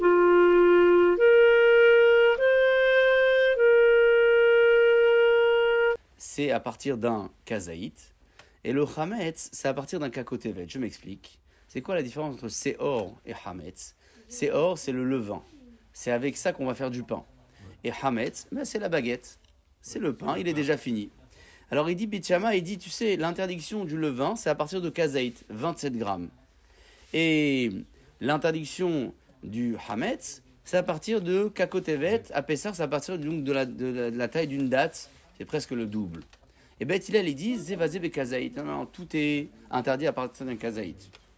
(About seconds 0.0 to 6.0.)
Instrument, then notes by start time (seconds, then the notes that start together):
clarinet
0.00 F4
1.17 A#4
2.37 C5
3.56 A#4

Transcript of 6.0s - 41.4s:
c'est à partir d'un kazaït, et le hametz, c'est à partir d'un kakotevet. Je m'explique. C'est quoi la différence entre seor et hametz Seor, c'est le levain. C'est avec ça qu'on va faire du pain. Et hametz, ben, c'est la baguette. C'est le pain, il est déjà fini. Alors il dit Bichama, il dit, tu sais, l'interdiction du levain, c'est à partir de kazaït, 27 grammes. Et l'interdiction du hametz, c'est à partir de kakotevet, à Pessar, c'est à partir donc, de, la, taille d'une date, c'est presque le double. Et Bet Hillel, il dit, non, tout est interdit à partir d'un kazaït.